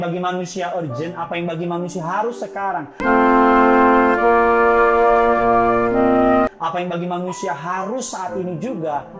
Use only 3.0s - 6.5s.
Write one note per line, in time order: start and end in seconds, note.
3.00 4.18 A3
3.00 4.17 C4
3.00 6.47 F4
3.00 4.15 C5
4.16 5.90 A#3
4.16 5.36 A#3
4.16 5.89 D5
5.36 6.47 A#2
5.90 6.47 C4
5.90 6.47 D#5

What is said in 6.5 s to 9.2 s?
apa yang bagi manusia harus saat ini juga,